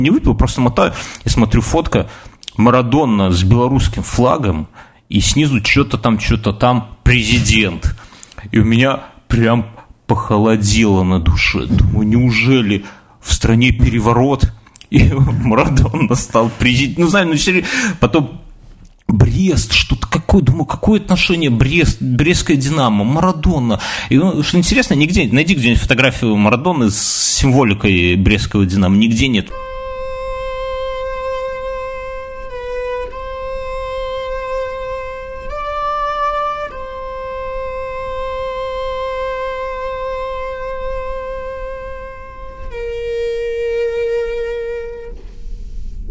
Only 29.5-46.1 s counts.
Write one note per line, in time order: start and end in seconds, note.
29.50 32.49 C5
32.49 33.09 B4
33.11 35.49 C5
35.49 36.69 D5
36.71 42.70 C5
42.70 45.10 A#4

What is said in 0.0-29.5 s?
не выпил, просто мотаю, и смотрю фотка Марадонна с белорусским флагом, и снизу что-то там, что-то там президент. И у меня прям похолодело на душе. Думаю, неужели в стране переворот, и Марадонна стал президентом. Ну, знаю, ну. Потом Брест, что-то какое, думаю, какое отношение Брест, Брестская Динамо, Марадона. И, ну, что интересно, нигде, найди где-нибудь фотографию Марадоны с символикой Брестского Динамо, нигде нет,